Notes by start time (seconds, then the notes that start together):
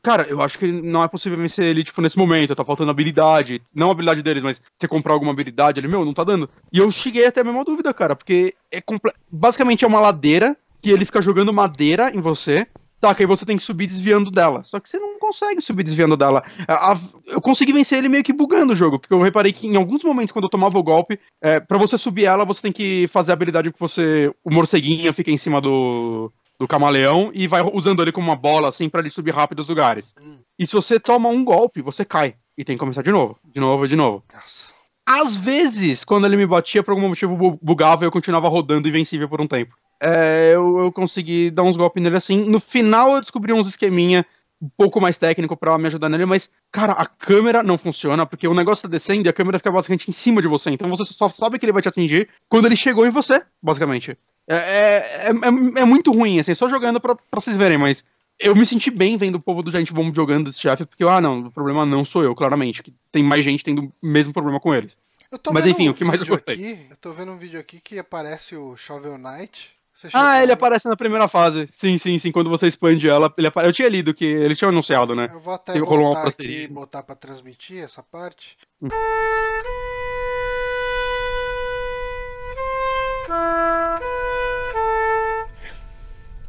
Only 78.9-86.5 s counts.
78.90 A4
79.64 B4
82.56 C5
83.28 E4
84.00 B4
84.73 A4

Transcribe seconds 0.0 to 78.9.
Cara, eu acho que não é possível vencer ele, tipo, nesse momento. Tá faltando habilidade. Não a habilidade deles, mas você comprar alguma habilidade, ele, meu, não tá dando. E eu cheguei até a mesma dúvida, cara. Porque é basicamente é uma ladeira que ele fica jogando madeira em você. Tá, que aí você tem que subir desviando dela. Só que você não consegue subir desviando dela. A- a- eu consegui vencer ele meio que bugando o jogo. Porque eu reparei que em alguns momentos, quando eu tomava o golpe, é, para você subir ela, você tem que fazer a habilidade que você. O morceguinho fica em cima do do camaleão e vai usando ele como uma bola, assim, pra ele subir rápido os lugares. Hum. E se você toma um golpe, você cai. E tem que começar de novo, de novo, de novo. Nossa. Às vezes, quando ele me batia, por algum motivo bu- bugava e eu continuava rodando invencível por um tempo. É, eu, eu consegui dar uns golpes nele assim. No final eu descobri uns esqueminha um pouco mais técnico pra me ajudar nele, mas, cara, a câmera não funciona, porque o negócio tá descendo e a câmera fica basicamente em cima de você. Então você só sabe que ele vai te atingir quando ele chegou em você, basicamente. É, é, é, é- é muito ruim, assim, só jogando pra, pra vocês verem, mas eu me senti bem vendo o povo do Giant Bomb jogando esse chefe, porque, ah, não, o problema não sou eu, claramente, que tem mais gente tendo o mesmo problema com eles. Mas enfim, um o que mais eu gostei? Aqui, eu tô vendo um vídeo aqui que aparece o Shovel Knight. Ah, ele aparece na primeira fase. Sim, sim, sim. Quando você expande ela, ele apare... eu tinha lido que eles tinham anunciado, né? Eu vou até uma voltar aqui e botar pra transmitir essa parte, Uhum.